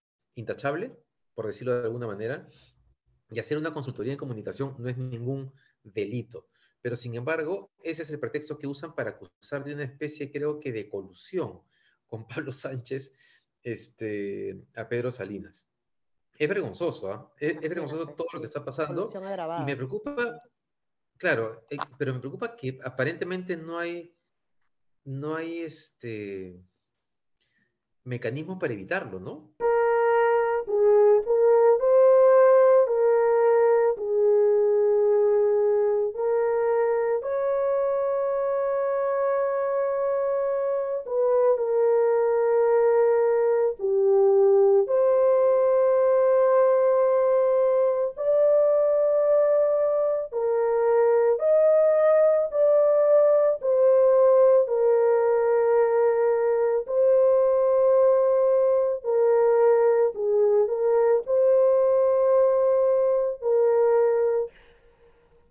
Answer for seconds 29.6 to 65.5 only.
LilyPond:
\new Staff \with { instrumentName = "horn" } { \time 4/4 \tempo 4 = 55 ais'4 gis'8 ais'8 c''4 ais'4 | gis'2 ais'4 cis''4~ | cis''2~ cis''8 b'8 ais'4~ | ais'4 g'4 c''2~ |
c''4 d''2 ais'4 | dis''4 d''4 c''4 ais'4~ | ais'4 c''2 ais'4 | gis'8 ais'8 c''2 ais'4 | }